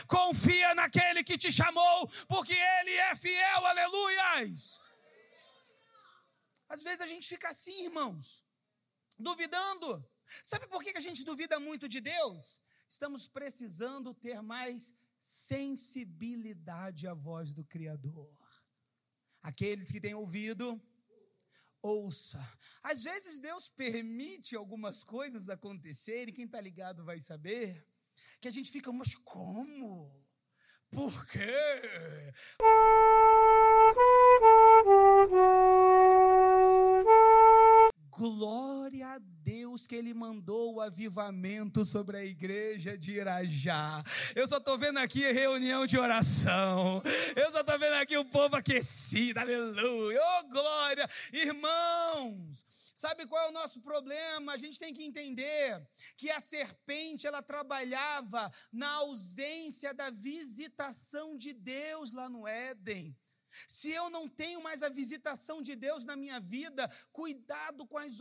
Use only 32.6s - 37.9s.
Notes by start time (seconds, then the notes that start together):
32.60 A4
33.95 B4
34.39 A4
34.82 G4
35.27 F#4
37.04 A4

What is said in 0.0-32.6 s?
Confia naquele que te chamou, porque Ele é fiel. Aleluias. Às vezes a gente fica assim, irmãos, duvidando. Sabe por que a gente duvida muito de Deus? Estamos precisando ter mais sensibilidade à voz do Criador. Aqueles que têm ouvido, ouça. Às vezes Deus permite algumas coisas acontecerem, quem está ligado vai saber, que a gente fica, mas como? Por quê?